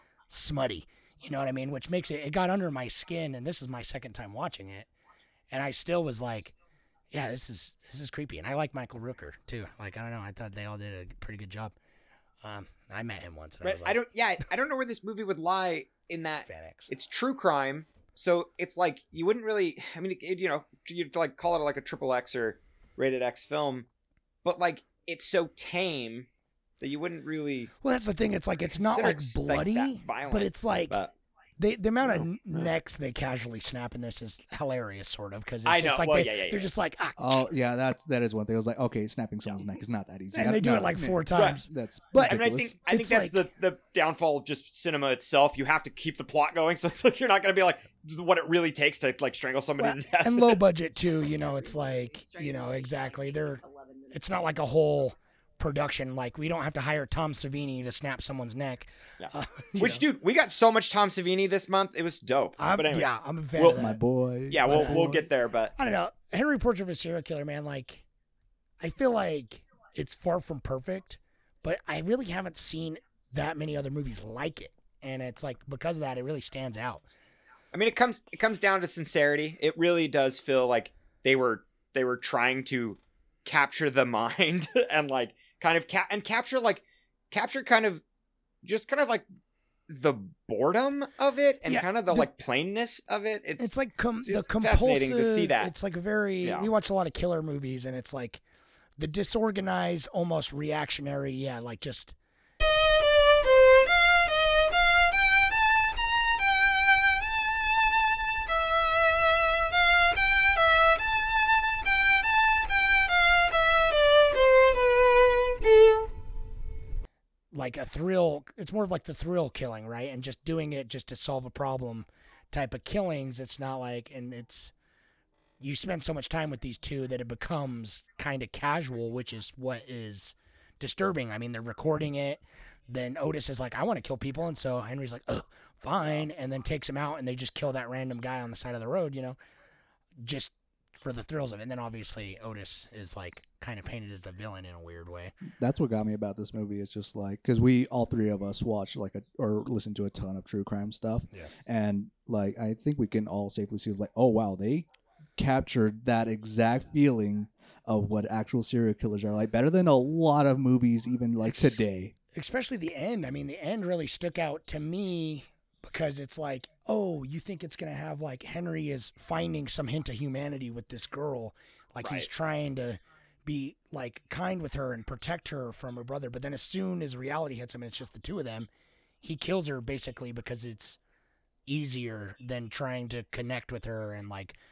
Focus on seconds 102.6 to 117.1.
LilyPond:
\new Staff \with { instrumentName = "violin" } { \time 4/4 \tempo 4 = 143 dis''4 d''4 c''4 f''4 | dis''4 f''4 g''4 a''4 | ais''4 g''2 a''4~ | a''2 e''2~ |
e''4 f''4 g''4 e''4 | a''2 g''4 a''4 | g''4 f''4 e''4 d''4 | c''4 b'2 a'4 | }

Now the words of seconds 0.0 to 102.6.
smutty. You know what I mean? Which makes it it got under my skin and this is my second time watching it. And I still was like, yeah, this is this is creepy. And I like Michael Rooker too. Like I don't know, I thought they all did a pretty good job. Um I met him once and I Right. was like I don't. Yeah, I don't know where this movie would lie in that Fan X. it's true crime. So it's like you wouldn't really. I mean, it, you know, you'd like call it like a triple X or rated X film, but like it's so tame that you wouldn't really. Well, that's the thing. It's like it's not like it's, like, bloody, violent, but it's like But they, the amount of No, no. necks they casually snap in this is hilarious, sort of, because it's I just know. like Well, they, yeah, yeah, they're yeah. just like, ah, Oh yeah, that's that is one thing. I was like, okay, snapping someone's neck is not that easy. and I- they do no, it like man, four times. That's But- I mean, I think I think It's that's like- the the downfall of just cinema itself. You have to keep the plot going, so it's like you're not gonna be like what it really takes to like strangle somebody Well, to death. and low budget too. You know, it's like you know exactly. They're it's not like a whole production. Like we don't have to hire Tom Savini to snap someone's neck. Yeah. Uh, Which, know. dude, we got so much Tom Savini this month. It was dope. I'm, but anyway, yeah, I'm a fan Well, of that. my boy. yeah, we'll we'll get there. But I don't know. Henry Portrait of a Serial Killer, man, like I feel like it's far from perfect, but I really haven't seen that many other movies like it. And it's like because of that it really stands out. I mean, it comes it comes down to sincerity. It really does feel like they were they were trying to capture the mind and like kind of ca- and capture like capture kind of just kind of like the boredom of it and Yeah, kind of the, the- like plainness of it. It's, It's, like com- it's the compulsive fascinating to see that. It's like very Yeah. we watch a lot of killer movies and it's like the disorganized, almost reactionary, yeah, like just